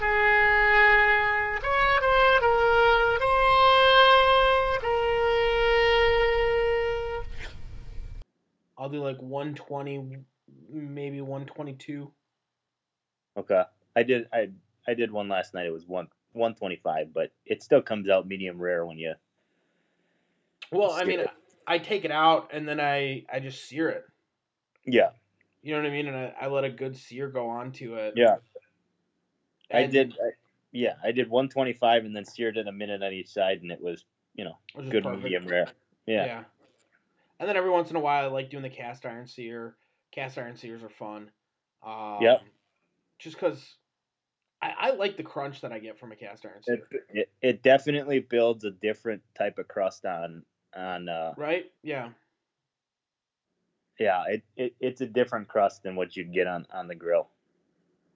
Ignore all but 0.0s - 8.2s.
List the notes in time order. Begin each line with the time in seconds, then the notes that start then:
0.00 G#4
1.63 C#5
2.01 C5
2.41 A#4
3.20 C5
4.82 A#4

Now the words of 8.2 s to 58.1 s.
I'll do like 120, maybe 122. Okay. I did I I did one last night. It was one one twenty five, but it still comes out medium rare when you. Well, I mean, it. I take it out and then I I just sear it. Yeah. You know what I mean? And I, I let a good sear go onto it. Yeah. I did. I, yeah, I did 125 and then seared it a minute on each side, and it was you know good perfect. medium rare. Yeah. Yeah. And then every once in a while, I like doing the cast iron sear. Cast iron sears are fun. Um, Yep. Just because I, I like the crunch that I get from a cast iron sear. It, it it definitely builds a different type of crust on on. uh right? Yeah. Yeah, it, it it's a different crust than what you'd get on on the grill.